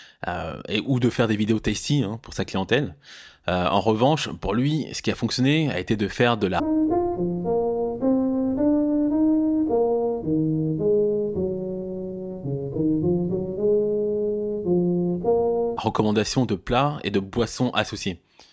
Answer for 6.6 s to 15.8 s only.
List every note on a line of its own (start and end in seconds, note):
6.60 6.88 D#4
6.90 7.16 F4
7.16 7.44 F3
7.44 8.00 A#3
8.01 8.56 C4
8.57 9.10 D4
9.10 9.66 D#4
9.69 10.23 A#3
10.23 10.78 D#3
10.78 11.34 G#3
11.35 12.44 F#3
12.44 12.71 C#3
12.75 13.02 D#3
13.02 13.29 F3
13.30 13.56 F#3
13.56 14.64 G#3
14.64 15.20 F3
15.24 15.77 A#3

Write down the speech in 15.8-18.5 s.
recommandation de plats et de boissons associés.